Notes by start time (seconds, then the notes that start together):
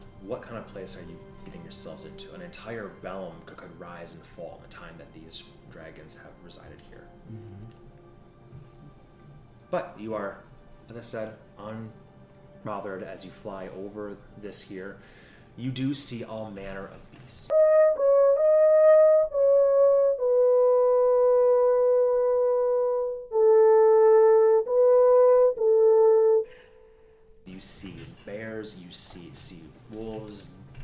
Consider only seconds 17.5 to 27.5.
17.50 D#5
17.96 C#5
18.36 D#5
19.31 C#5
20.18 B4
23.31 A4
24.66 B4
25.57 A4